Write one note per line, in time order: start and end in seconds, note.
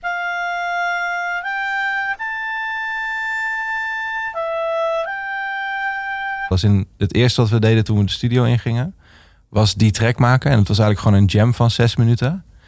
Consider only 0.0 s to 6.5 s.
0.03 1.42 F5
1.42 2.15 G5
2.18 4.33 A5
4.33 5.05 E5
5.05 6.50 G5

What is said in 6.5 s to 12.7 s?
Als in het eerste wat we deden toen we de studio ingingen, was die track maken. En het was eigenlijk gewoon een jam van zes minuten.